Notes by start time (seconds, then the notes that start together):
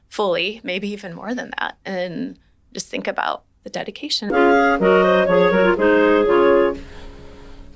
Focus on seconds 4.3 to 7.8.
4.30 C#4 F4 G#4 F5
4.55 G#4
4.79 F#3 F#4 A#4 D#5
5.03 C5
5.25 F3 G#4 C#5
5.51 F#3 F#4 A#4
5.64 F4
5.75 G#3 D#4 G#4 C5
6.25 C#3 F4 C#5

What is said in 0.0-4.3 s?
fully maybe even more than that and just think about the dedication